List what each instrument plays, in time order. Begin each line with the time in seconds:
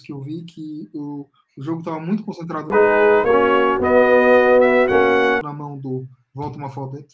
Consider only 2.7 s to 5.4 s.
2.70 tuba G#3, trombone D#4, horn G#4, trumpet B4
3.23 tuba A#3, horn F#4, trumpet C#5
3.30 trombone C#4
3.79 tuba B3, trombone B3, trumpet D#5
4.60 trumpet E5
4.87 tuba A#3, trombone C#4, trumpet F#5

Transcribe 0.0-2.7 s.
que eu vi que o, o jogo estava muito concentrado